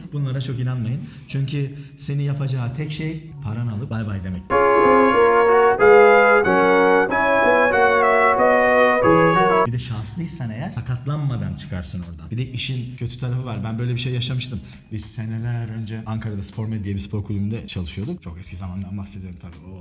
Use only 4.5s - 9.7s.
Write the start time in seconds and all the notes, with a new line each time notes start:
4.50 C#4 F4 G#4 C#5
4.83 C4
5.12 A#3 A#4
5.47 F#4
5.78 G#3 G#4 B4 F5
6.43 F#3 C#4 A#4 F#5
7.08 C#4 E4 C#5 G#5
7.43 B3
7.70 A#3 F#4 F#5
8.02 E5
8.37 B3 D#5
8.70 B4
9.02 E3 G#4 C#5
9.33 F#3 F#4 A#4
9.50 E4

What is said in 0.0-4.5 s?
Bunlara çok inanmayın. Çünkü seni yapacağı tek şey paran alıp bay bay demek.